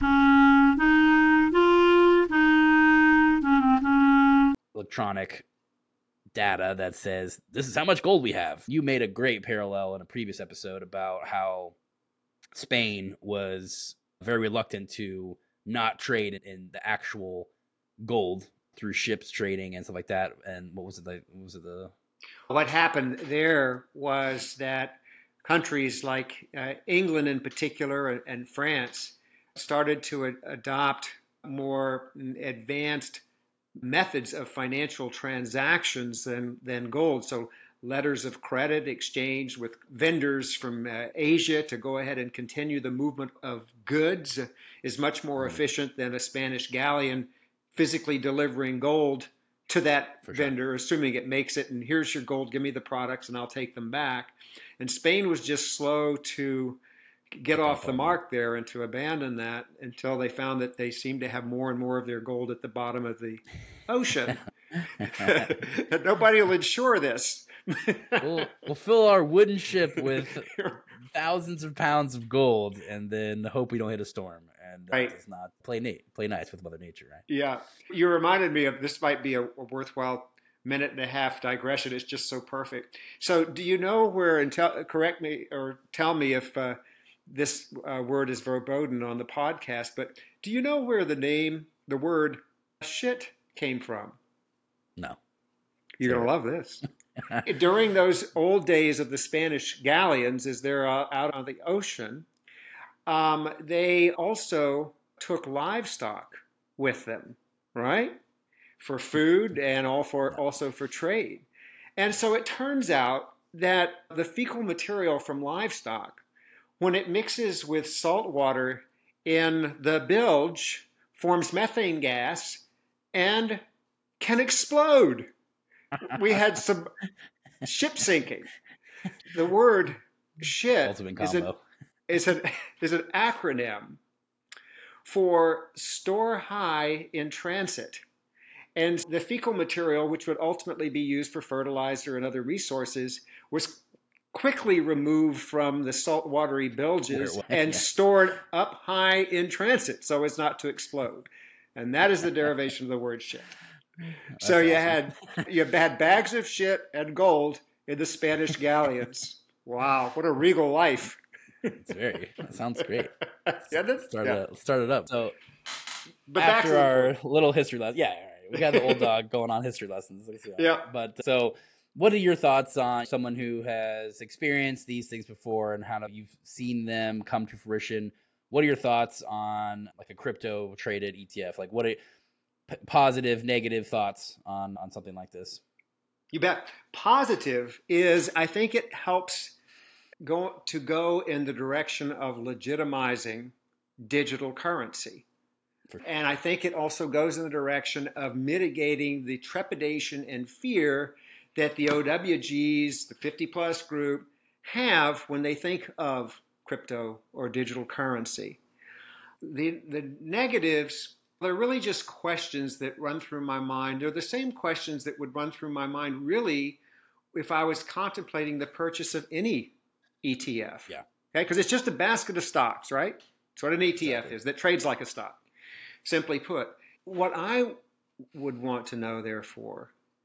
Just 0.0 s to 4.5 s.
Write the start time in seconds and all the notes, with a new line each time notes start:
0.01 C#4
0.76 D#4
1.51 F4
2.29 D#4
3.41 C#4
3.60 C4
3.81 C#4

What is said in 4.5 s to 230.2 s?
electronic data that says this is how much gold we have. You made a great parallel in a previous episode about how Spain was very reluctant to not trade in the actual gold through ships trading and stuff like that. And what was it like? What was it the? What happened there was that countries like uh, England, in particular, and, and France, started to a- adopt more advanced methods of financial transactions than than gold. So letters of credit exchanged with vendors from uh, Asia to go ahead and continue the movement of goods is much more efficient than a Spanish galleon physically delivering gold to that sure. vendor, assuming it makes it, and here's your gold, give me the products, and I'll take them back. And Spain was just slow to get off the mark there and to abandon that until they found that they seemed to have more and more of their gold at the bottom of the ocean. Nobody will insure this. we'll, we'll fill our wooden ship with thousands of pounds of gold and then hope we don't hit a storm and right. does not play Nate, play nice with Mother Nature, right? Yeah. You reminded me of this might be a, a worthwhile minute and a half digression. It's just so perfect. So, do you know where? And tell, correct me or tell me if uh, this uh, word is verboten on the podcast. But do you know where the name, the word "shit" came from? You're gonna love this. During those old days of the Spanish galleons, as they're uh, out on the ocean, um, they also took livestock with them, right? For food and all for, also for trade. And so it turns out that the fecal material from livestock, when it mixes with salt water in the bilge, forms methane gas and can explode. We had some ship sinking. The word shit is an, is an, is an acronym for store high in transit. And the fecal material, which would ultimately be used for fertilizer and other resources, was quickly removed from the saltwatery bilges and stored up high in transit so as not to explode. And that is the derivation of the word shit. That's so you awesome. had you had bags of shit and gold in the Spanish galleons. Wow, what a regal life! It's very. That sounds great. yeah, that's start, yeah. It, start it up. So, but after our little history lesson, yeah, right. we got the old dog going on history lessons. Yeah. But so, what are your thoughts on someone who has experienced these things before and how you've seen them come to fruition? What are your thoughts on like a crypto traded ETF? Like, what are p- positive, negative thoughts on on something like this? You bet. Positive is I think it helps go, to go in the direction of legitimizing digital currency. And I think it also goes in the direction of mitigating the trepidation and fear that the OWGs, the 50 plus group, have when they think of crypto or digital currency. The, the negatives, they're really just questions that run through my mind. They're the same questions that would run through my mind really if I was contemplating the purchase of any ETF. Yeah. Okay, because it's just a basket of stocks, right? That's what an ETF exactly. is that trades like a stock. Simply put, what I would want to know, therefore,